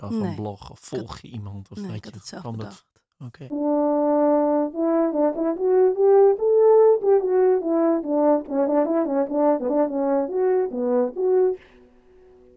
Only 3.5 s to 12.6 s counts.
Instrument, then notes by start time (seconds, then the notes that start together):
horn
3.50 D4
4.73 E4
5.12 D4
5.35 E4
5.56 F#4
5.95 G4
6.38 A4
7.02 G4
7.20 F#4
7.61 E4
8.03 D4
8.48 C#4
8.66 D4
8.85 E4
9.05 C#4
9.29 D4
9.59 B3
9.68 D4
9.87 C#4
10.28 F#4
10.71 B3
11.16 F#4